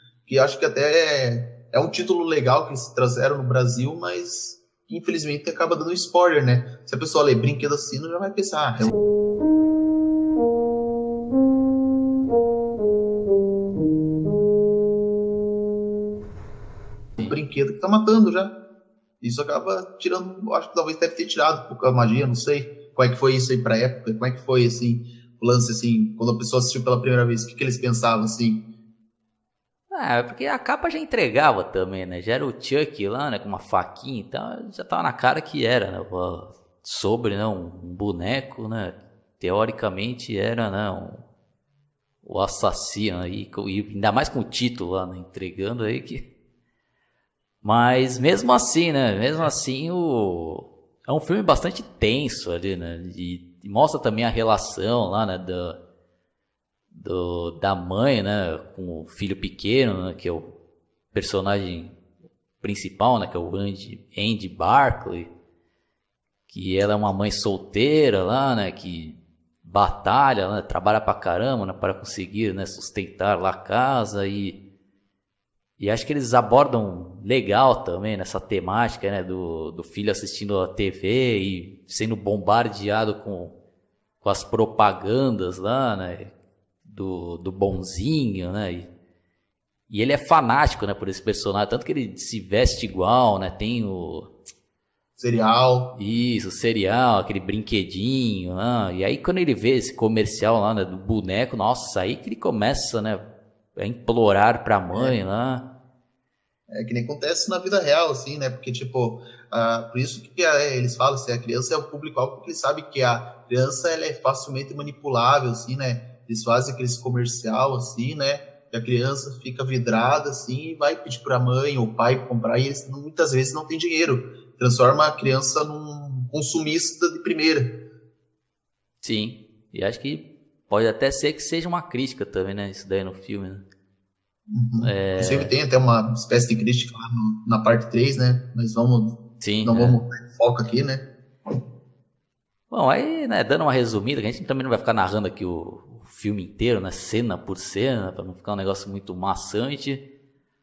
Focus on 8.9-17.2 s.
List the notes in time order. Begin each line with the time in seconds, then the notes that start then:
8.90 G#3
9.40 D#4
10.36 A#3
11.31 C4
12.29 A#3
12.77 G#3
13.25 G3
13.76 D#3
14.24 G#3